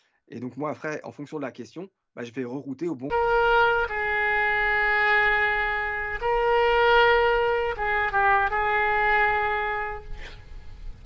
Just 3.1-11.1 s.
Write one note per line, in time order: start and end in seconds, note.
3.10 3.87 A#4
3.88 6.19 G#4
6.21 7.75 A#4
7.76 8.12 G#4
8.12 8.50 G4
8.50 10.04 G#4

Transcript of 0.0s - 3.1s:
Et donc moi après, en fonction de la question, bah, je vais rerouter au bon